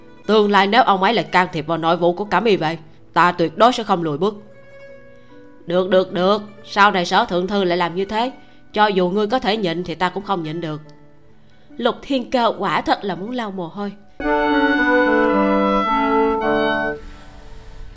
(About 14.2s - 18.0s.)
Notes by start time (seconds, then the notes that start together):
14.20 D4 A4 F#5
14.50 C#4
14.76 B3 B4
15.05 A3
15.27 G3 E5
15.84 A3 C#4 A4
16.38 D3 A3 F#5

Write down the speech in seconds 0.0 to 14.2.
tương lai nếu ông ấy lại can thiệp vào nội vụ của cẩm y vậy ta tuyệt đối sẽ không lùi bước. Được được được. Sau này sở thượng thư lại làm như thế. Cho dù ngươi có thể nhịn thì ta cũng không nhịn được. Lục thiên cơ quả thật là muốn lau mồ hôi.